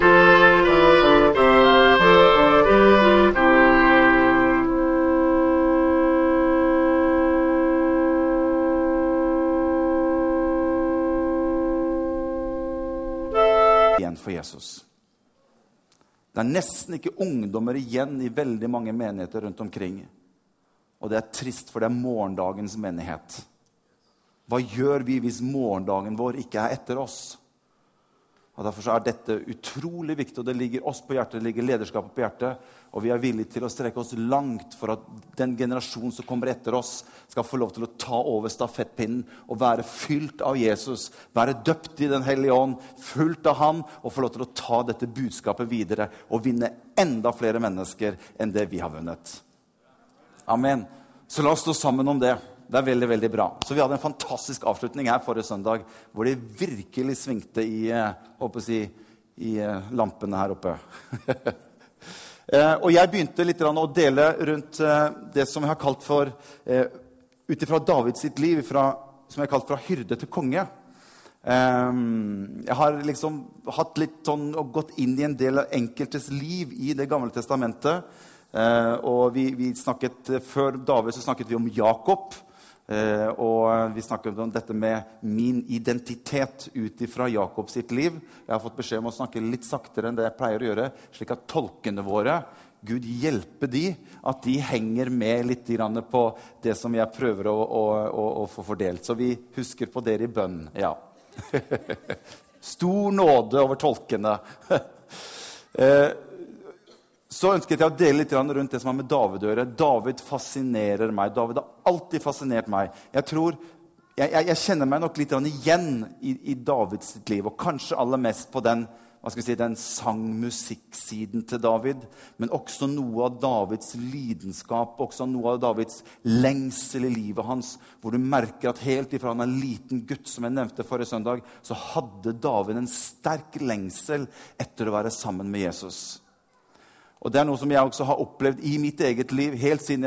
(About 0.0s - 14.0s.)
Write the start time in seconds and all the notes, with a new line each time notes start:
0.00 F3 F4 A4 C5
0.63 E3 B4 D5
1.01 D3
1.34 C3 G4 C5 E5
1.63 F5
1.98 F3 A4 D5
2.33 D3
2.64 G3 G4 B4
3.00 F4
3.33 C3 E4 G4 C5
4.66 C4 C5 G5
13.32 A4 E5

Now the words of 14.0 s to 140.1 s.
igjen for Jesus. Det er nesten ikke ungdommer igjen i veldig mange menigheter rundt omkring. Og det er trist, for det er morgendagens menighet. Hva gjør vi hvis morgendagen vår ikke er etter oss? Og Derfor er dette utrolig viktig, og det ligger oss på hjertet, det ligger lederskapet på hjertet. Og vi er villige til å strekke oss langt for at den generasjonen som kommer etter oss, skal få lov til å ta over stafettpinnen og være fylt av Jesus. Være døpt i Den hellige ånd, fullt av Han, og få lov til å ta dette budskapet videre og vinne enda flere mennesker enn det vi har vunnet. Amen. Så la oss stå sammen om det. Det er veldig veldig bra. Så Vi hadde en fantastisk avslutning her forrige søndag hvor det virkelig svingte i, eh, si, i eh, lampene her oppe. Eh, og Jeg begynte litt å dele rundt det som jeg har kalt for Ut ifra Davids sitt liv, fra, som jeg har kalt fra hyrde til konge. Jeg har liksom hatt litt sånn, og gått inn i en del av enkeltes liv i Det gamle testamentet. Og vi, vi snakket, Før David så snakket vi om Jakob. Eh, og vi snakket om dette med min identitet ut ifra Jakob sitt liv. Jeg har fått beskjed om å snakke litt saktere enn det jeg pleier å gjøre, slik at tolkene våre Gud hjelpe de, at de henger med litt på det som jeg prøver å, å, å, å få fordelt. Så vi husker på dere i bønn. Ja. Stor nåde over tolkene. eh, så ønsket jeg å dele litt rundt det som har med David å gjøre. David fascinerer meg. David har alltid fascinert meg. Jeg tror, jeg, jeg, jeg kjenner meg nok litt igjen i, i Davids liv, og kanskje aller mest på den hva skal vi si, den sang-musikksiden til David, men også noe av Davids lidenskap, også noe av Davids lengsel i livet hans, hvor du merker at helt ifra han er en liten gutt, som jeg nevnte forrige søndag, så hadde David en sterk lengsel etter å være sammen med Jesus. Og Det er noe som jeg også har opplevd i mitt eget liv helt siden